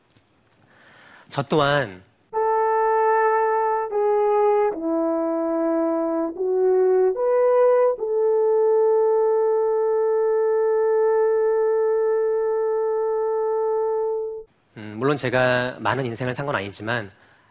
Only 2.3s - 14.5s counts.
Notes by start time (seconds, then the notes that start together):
2.32 A4
3.90 G#4
4.72 E4
6.36 F#4
7.15 B4
7.98 A4